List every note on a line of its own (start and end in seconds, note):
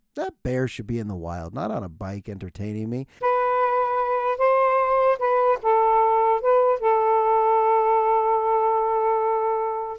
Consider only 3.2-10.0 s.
3.21 4.38 B4
4.38 5.18 C5
5.19 5.59 B4
5.62 6.41 A4
6.41 6.80 B4
6.80 9.98 A4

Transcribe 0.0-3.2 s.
That bear should be in the wild, not on a bike entertaining me.